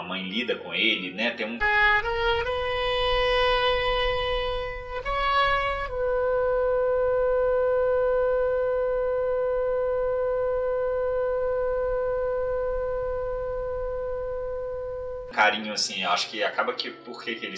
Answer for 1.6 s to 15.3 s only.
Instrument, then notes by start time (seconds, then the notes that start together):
oboe
1.60 G#4
2.03 A#4
2.45 B4
5.04 C#5
5.89 B4